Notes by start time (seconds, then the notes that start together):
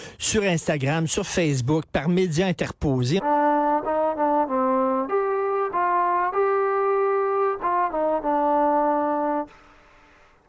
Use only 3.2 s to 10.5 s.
3.20 D4
3.84 D#4
4.16 D4
4.47 C4
5.08 G4
5.72 F4
6.32 G4
7.62 F4
7.90 D#4
8.22 D4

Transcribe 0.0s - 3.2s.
sur Instagram, sur Facebook, par médias interposés.